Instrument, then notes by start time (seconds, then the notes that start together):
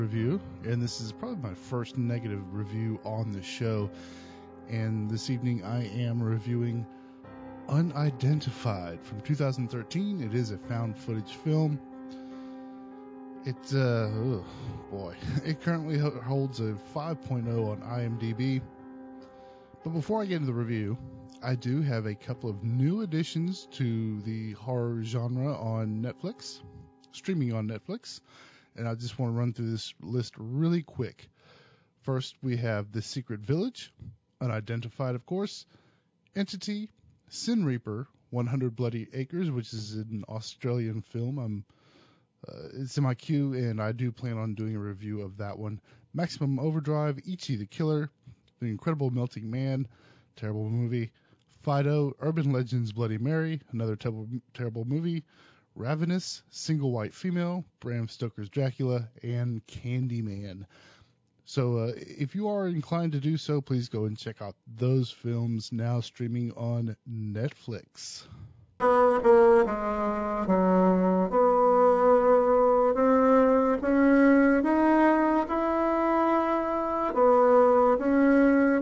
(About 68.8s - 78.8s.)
bassoon
68.80 B3
69.23 A#3
69.65 G#3
70.46 F#3
71.30 B3
72.94 C4
73.82 C#4
74.63 D#4
75.48 E4
77.14 B3
77.98 C#4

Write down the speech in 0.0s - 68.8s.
review, and this is probably my first negative review on the show. And this evening I am reviewing Unidentified from 2013. It is a found footage film. It, uh, boy, it currently holds a 5.0 on IMDb. But before I get into the review, I do have a couple of new additions to the horror genre on Netflix, streaming on Netflix, and I just want to run through this list really quick. First, we have The Secret Village, unidentified, of course, Entity, Sin Reaper, 100 Bloody Acres, which is an Australian film. I'm uh, it's in my queue, and I do plan on doing a review of that one. Maximum Overdrive, Ichi the Killer, The Incredible Melting Man, terrible movie. Fido, Urban Legends, Bloody Mary, another terrible, terrible movie. Ravenous, Single White Female, Bram Stoker's Dracula, and Candyman. So uh, if you are inclined to do so, please go and check out those films now streaming on Netflix.